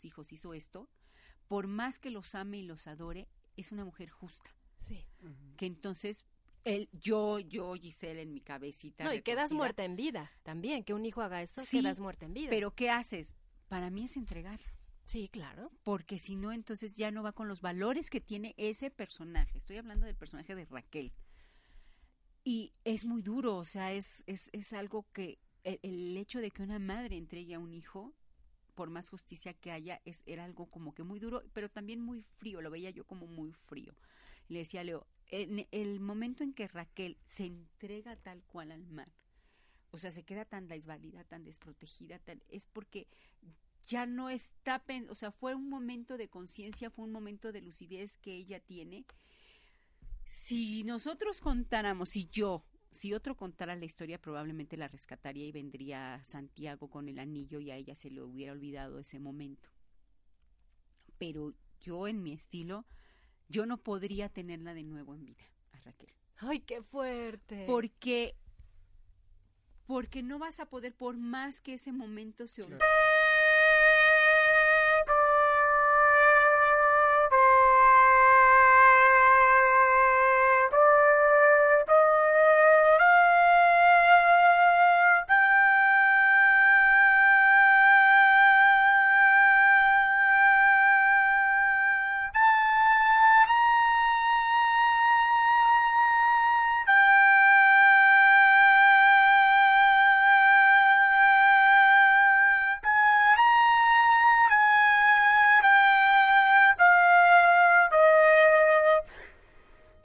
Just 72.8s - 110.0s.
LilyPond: \new Staff \with { instrumentName = "trumpet" } { \time 4/4 \tempo 4 = 53 dis''2 d''2 | c''2. d''4 | dis''4 f''2 g''4~ | g''1~ |
g''4~ g''16 a''4 ais''4.~ ais''16~ | ais''4~ ais''16 g''2~ g''8.~ | g''2~ g''8 gis''8 ais''4 | gis''4 g''4 f''4 dis''4 | }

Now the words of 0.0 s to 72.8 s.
hijos hizo esto, por más que los ame y los adore, es una mujer justa. Sí. Que entonces, el, yo, yo, Giselle, en mi cabecita. No, y quedas muerta en vida también. Que un hijo haga eso, Sí, quedas muerta en vida. Pero ¿qué haces? Para mí es entregar. Sí, claro. porque si no, entonces ya no va con los valores que tiene ese personaje. Estoy hablando del personaje de Raquel. Y es muy duro, o sea, es, es, es algo que el, el hecho de que una madre entregue a un hijo, por más justicia que haya, es, era algo como que muy duro, pero también muy frío, lo veía yo como muy frío. Le decía a Leo, en el momento en que Raquel se entrega tal cual al mar, o sea, se queda tan desvalida, tan desprotegida, tan, es porque ya no está, o sea, fue un momento de conciencia, fue un momento de lucidez que ella tiene. Si nosotros contáramos, si yo, si otro contara la historia, probablemente la rescataría y vendría a Santiago con el anillo y a ella se le hubiera olvidado ese momento. Pero yo en mi estilo, yo no podría tenerla de nuevo en vida, a Raquel. Ay, qué fuerte. Porque porque no vas a poder, por más que ese momento se Claro.